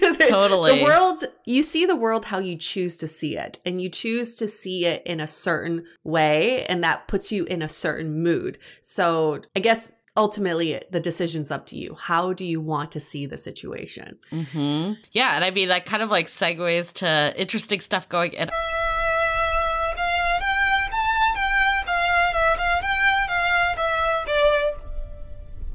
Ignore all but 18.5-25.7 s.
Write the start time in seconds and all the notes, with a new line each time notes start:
18.50 E5
19.96 F5
20.40 G5
20.91 A5
21.35 G5
21.87 F5
22.33 E5
22.58 F5
22.82 G5
23.28 F5
23.76 E5
24.27 D5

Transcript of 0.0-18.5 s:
the- totally. The world, you see the world how you choose to see it, and you choose to see it in a certain way, and that puts you in a certain mood. So I guess ultimately the decision's up to you. How do you want to see the situation? hmm Yeah, and I mean that kind of like segues to interesting stuff going in